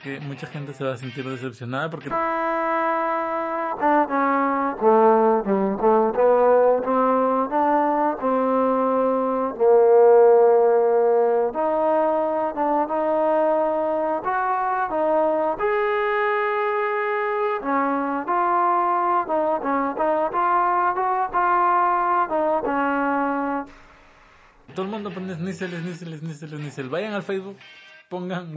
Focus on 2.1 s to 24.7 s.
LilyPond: \new Staff \with { instrumentName = "trombone" } { \time 4/4 \tempo 4 = 89 e'2~ e'8 d'8 cis'4 | a4 g8 a8 b4 c'4 | d'4 c'2 ais4~ | ais2 dis'4. d'8 |
dis'2 fis'4 dis'4 | gis'2. cis'4 | f'4. dis'8 cis'8 dis'8 f'4 | fis'8 f'4. dis'8 cis'4. | }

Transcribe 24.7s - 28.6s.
todo el mundo pone Sneasel, Sneasel, Sneasel, Sneasel. Vayan al Facebook, pongan